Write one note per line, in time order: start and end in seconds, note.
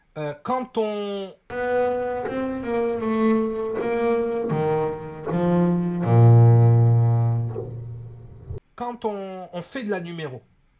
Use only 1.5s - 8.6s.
1.50 2.26 B3
2.27 2.63 C4
2.63 3.01 A#3
3.01 3.76 A3
3.80 4.50 A#3
4.50 5.26 D#3
5.31 6.04 F3
6.04 7.56 A#2